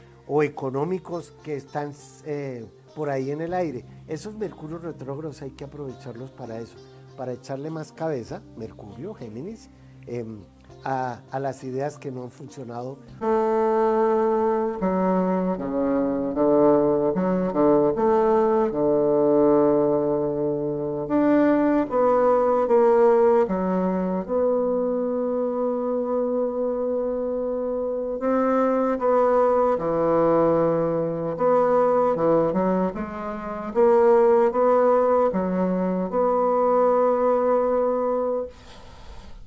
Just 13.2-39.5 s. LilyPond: \new Staff \with { instrumentName = "bassoon" } { \time 4/4 \tempo 4 = 76 a2 fis4 cis4 | d4 fis8 d8 a4 d4~ | d2 d'4 b4 | ais4 fis4 b2~ |
b2. c'4 | b4 e2 b4 | e8 fis8 gis4 ais4 b4 | fis4 b2. | }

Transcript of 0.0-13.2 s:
económicos que están eh, por ahí en el aire. Esos Mercurios retrógrados hay que aprovecharlos para eso, para echarle más cabeza, Mercurio, Géminis, em, a, a las ideas que no han funcionado